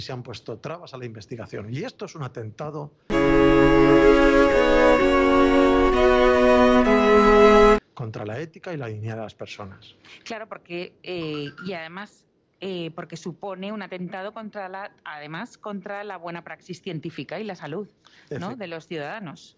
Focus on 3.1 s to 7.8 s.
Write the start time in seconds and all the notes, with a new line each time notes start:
3.10 C#3 E4 G#4 C#5
4.02 C#4
4.52 B3 D#4
4.97 A#3 C#4 F#4
5.92 B3 D#5
6.84 G#3 G#4 E5